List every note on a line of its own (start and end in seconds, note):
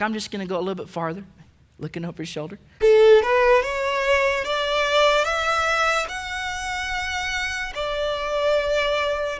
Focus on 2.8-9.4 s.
2.81 3.22 A4
3.22 3.62 B4
3.62 4.44 C#5
4.44 5.24 D5
5.24 6.06 E5
6.08 7.72 F#5
7.75 9.39 D5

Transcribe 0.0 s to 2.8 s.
I'm just going to go a little bit farther, looking over his shoulder,